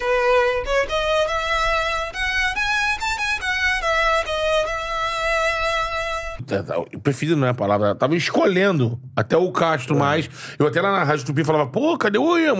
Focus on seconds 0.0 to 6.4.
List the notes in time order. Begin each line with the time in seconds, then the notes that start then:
0.00 B4
0.65 C#5
0.89 D#5
1.27 E5
2.13 F#5
2.55 G#5
3.00 A5
3.17 G#5
3.41 F#5
3.81 E5
4.26 D#5
4.66 E5